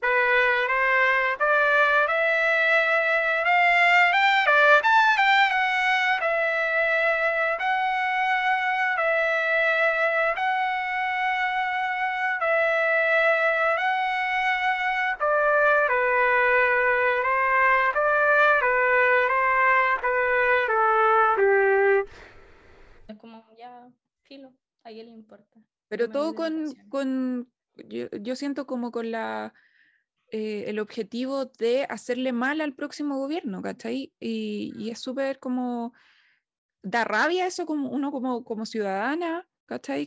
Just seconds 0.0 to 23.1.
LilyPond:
\new Staff \with { instrumentName = "trumpet" } { \time 4/4 \tempo 4 = 87 b'4 c''4 d''4 e''4~ | e''4 f''4 g''8 d''8 a''8 g''8 | fis''4 e''2 fis''4~ | fis''4 e''2 fis''4~ |
fis''2 e''2 | fis''2 d''4 b'4~ | b'4 c''4 d''4 b'4 | c''4 b'4 a'4 g'4 | }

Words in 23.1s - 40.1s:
Es como ya, filo, a le importa. Pero todo con, con yo, yo siento como con la, eh, el objetivo de hacerle mal al próximo gobierno, ¿cachai? Y, y es súper como, da rabia eso como uno como, como ciudadana, ¿cachai?